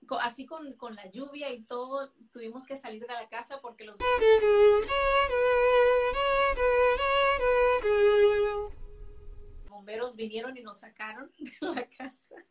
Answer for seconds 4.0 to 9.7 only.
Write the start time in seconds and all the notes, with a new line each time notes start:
4.00 B4
4.19 A4
4.41 G#4
4.88 C#5
5.29 B4
6.13 C#5
6.56 B4
6.97 C#5
7.39 B4
7.82 G#4